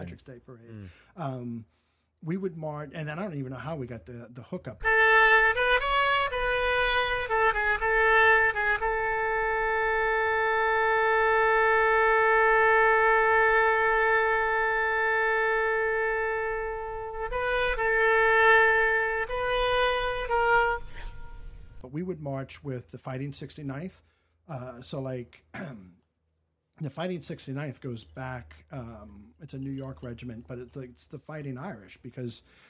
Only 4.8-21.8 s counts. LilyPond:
\new Staff \with { instrumentName = "oboe" } { \time 4/4 \tempo 4 = 120 a'4. b'8 cis''4 b'4~ | b'4 a'8 gis'8 a'4. gis'8 | a'1~ | a'1~ |
a'1~ | a'1~ | a'4 b'4 a'2~ | a'4 b'2 ais'4 | }